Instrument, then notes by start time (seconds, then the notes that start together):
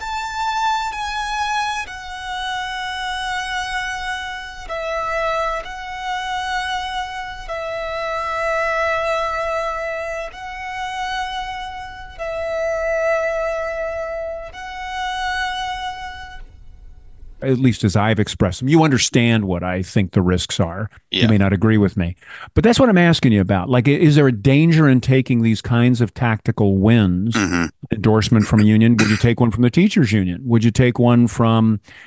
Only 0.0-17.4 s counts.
violin
0.00 A5
0.92 G#5
1.86 F#5
4.68 E5
5.64 F#5
7.48 E5
10.32 F#5
12.18 E5
14.52 F#5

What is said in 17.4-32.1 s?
At least as I've expressed them, you understand what I think the risks are. Yeah. You may not agree with me, but that's what I'm asking you about. Like, is there a danger in taking these kinds of tactical wins? Mm-hmm. Endorsement from a union? Would you take one from the teachers union? Would you take one from